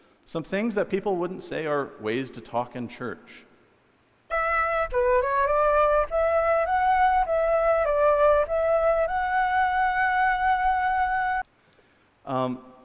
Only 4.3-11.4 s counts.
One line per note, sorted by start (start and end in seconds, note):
4.30 4.88 E5
4.92 5.21 B4
5.21 5.46 C#5
5.46 6.06 D5
6.10 6.65 E5
6.65 7.24 F#5
7.26 7.85 E5
7.85 8.44 D5
8.47 9.07 E5
9.07 11.42 F#5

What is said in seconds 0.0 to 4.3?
some things that people wouldn't say are ways to talk in church.